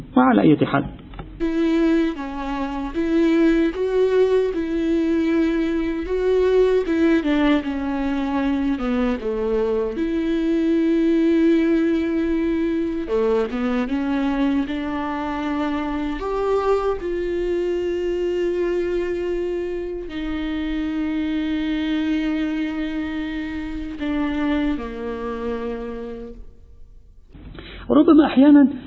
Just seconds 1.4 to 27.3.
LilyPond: \new Staff \with { instrumentName = "viola" } { \time 4/4 \tempo 4 = 77 e'4 cis'4 e'4 fis'4 | e'2 fis'4 e'8 d'8 | cis'4. b8 a4 e'4~ | e'2. a8 b8 |
cis'4 d'2 g'4 | f'1 | dis'1~ | dis'4 d'4 ais2 | }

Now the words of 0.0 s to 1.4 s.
وعلى أي حال